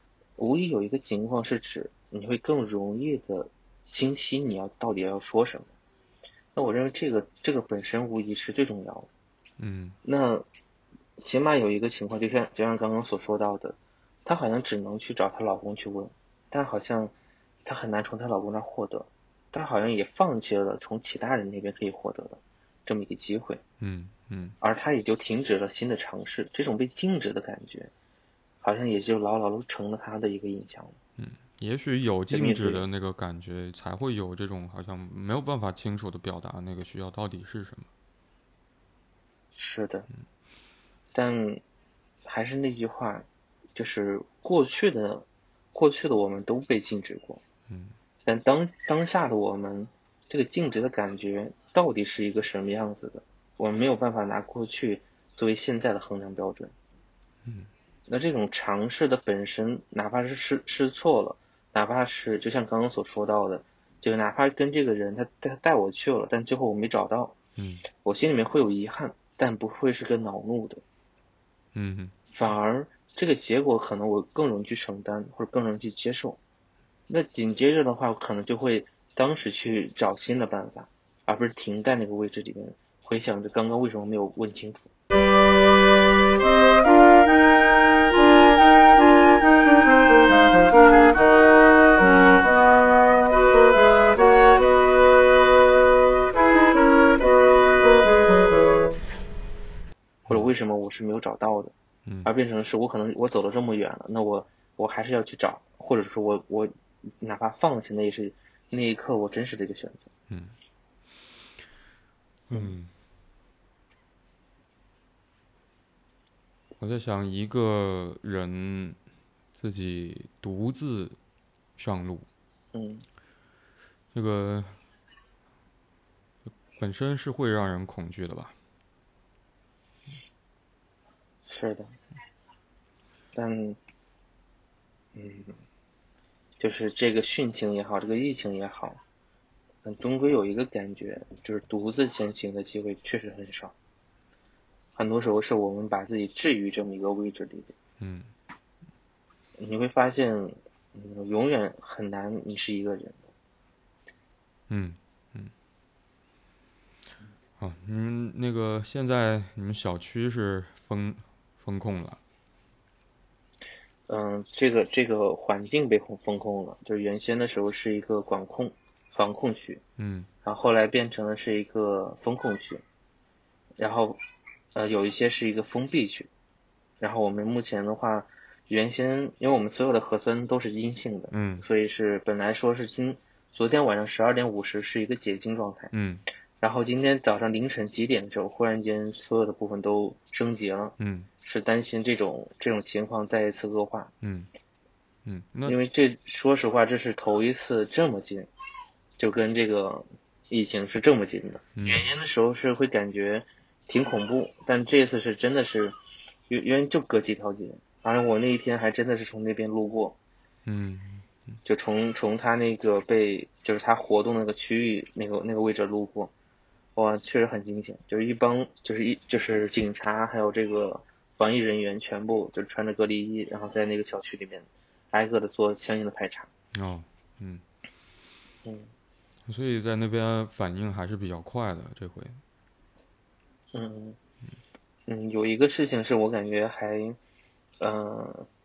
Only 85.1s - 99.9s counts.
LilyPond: <<
  \new Staff \with { instrumentName = "flute" } { \time 4/4 \tempo 4 = 139 d''2. dis''4 | f''4 g''2 gis''4 | g''4 gis''4 g''2 | f''2 dis''2 |
ais'4 dis''2. | e''4 fis''4 dis''2~ | dis''2 b'4 cis''4 | dis''2. cis''4 | }
  \new Staff \with { instrumentName = "oboe" } { \time 4/4 b'2. c''4 | ais'1~ | ais'2. c''4~ | c''4 ais'8 gis'8 fis'2~ |
fis'2. b'4~ | b'4 cis''4 b'2~ | b'2 gis'4 ais'4 | b'1 | }
  \new Staff \with { instrumentName = "clarinet" } { \time 4/4 g'1 | f'4 dis'2 f'4 | dis'4 f'4 dis'2~ | dis'4 d'4 dis'2 |
cis'4 b2 fis'4 | gis'4 fis'2.~ | fis'2 e'2 | fis'2 gis'2 | }
  \new Staff \with { instrumentName = "bassoon" } { \time 4/4 g2. c'4 | d'4 dis'2 d'4 | dis'4 d'4 dis'8 d'8 c'8 ais8 | gis8 f8 ais4 dis2 |
fis4 b2~ b8 ais8 | gis4 ais4 b2~ | b2 e'8 dis'8 cis'4 | b4. ais8 gis8 fis8 e4 | }
>>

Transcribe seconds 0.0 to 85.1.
无疑有一个情况是指你会更容易的清晰你要到底要说什么。那我认为这个这个本身无疑是最重要的。嗯。那起码有一个情况，就像就像刚刚所说到的，她好像只能去找她老公去问，但好像。她很难从她老公那获得，她好像也放弃了从其他人那边可以获得的这么一个机会。嗯嗯。而她也就停止了新的尝试，这种被禁止的感觉，好像也就牢牢的成了他的一个印象了。嗯，也许有静止的那个感觉，才会有这种好像没有办法清楚的表达那个需要到底是什么。是的。但还是那句话，就是过去的过去的我们都被禁止过。嗯，但当当下的我们，这个静止的感觉到底是一个什么样子的？我们没有办法拿过去作为现在的衡量标准。嗯，那这种尝试的本身，哪怕是试试错了，哪怕是就像刚刚所说到的，就哪怕跟这个人他他带我去了，但最后我没找到，嗯，我心里面会有遗憾，但不会是个恼怒的。嗯，反而这个结果可能我更容易去承担，或者更容易去接受。那紧接着的话，可能就会当时去找新的办法，而不是停在那个位置里面，回想着刚刚为什么没有问清楚，